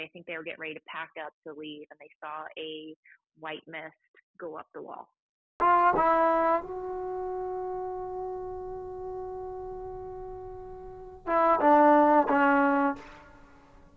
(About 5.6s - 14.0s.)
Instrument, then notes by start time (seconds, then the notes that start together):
trombone
5.60 F4
5.96 E4
6.62 F#4
11.26 E4
11.60 D4
12.28 C#4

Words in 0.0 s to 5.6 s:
I think they were getting ready to pack up to leave, and they saw a white mist go up the wall.